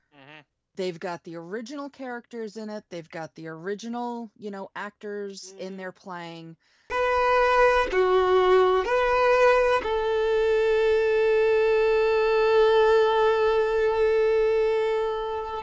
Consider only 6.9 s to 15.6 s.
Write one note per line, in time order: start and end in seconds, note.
6.90 7.87 B4
7.92 8.84 F#4
8.84 9.81 B4
9.83 15.63 A4